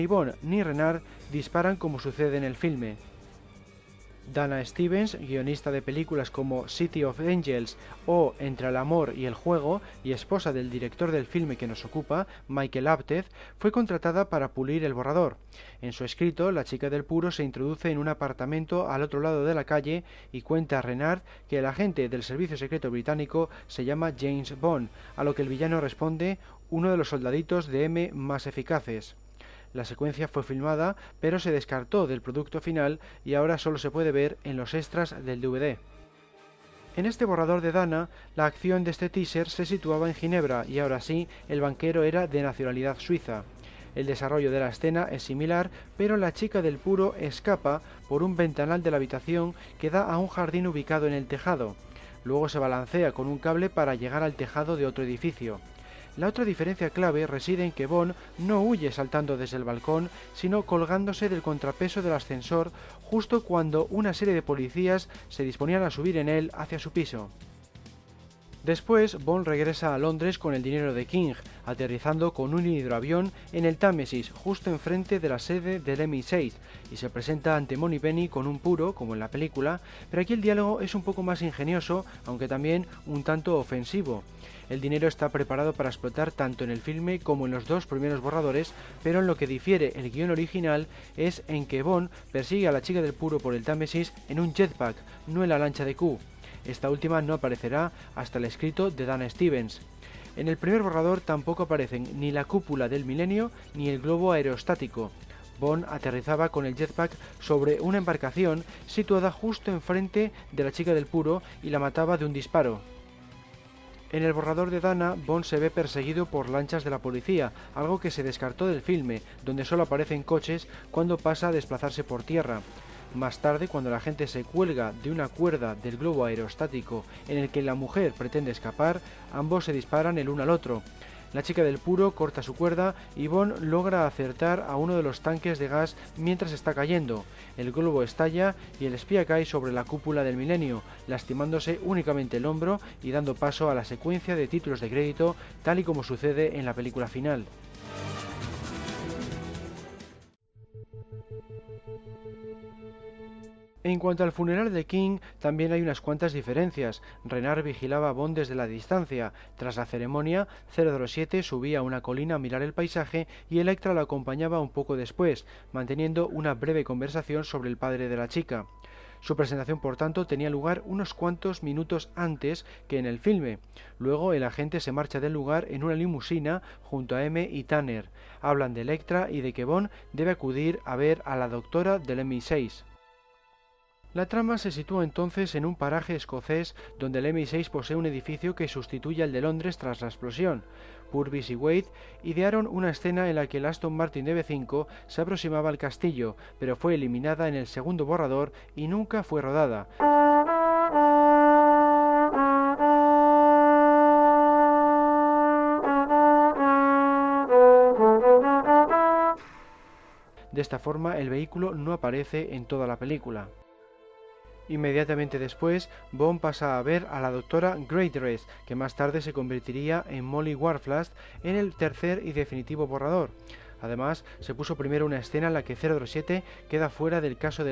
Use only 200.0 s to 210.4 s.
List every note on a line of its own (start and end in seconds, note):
200.00 200.45 D4
200.45 200.92 E4
200.92 202.32 D4
202.34 202.78 C#4
202.78 205.83 D4
205.84 206.08 C#4
206.08 206.55 D4
206.56 207.47 C#4
207.47 207.94 B3
207.97 208.20 A3
208.20 208.40 B3
208.40 208.64 C#4
208.64 208.87 D4
208.89 209.36 E4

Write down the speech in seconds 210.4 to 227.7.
De esta forma el vehículo no aparece en toda la película. Inmediatamente después, Bond pasa a ver a la doctora Greatdress, que más tarde se convertiría en Molly Warflast en el tercer y definitivo borrador. Además, se puso primero una escena en la que 007 queda fuera del caso de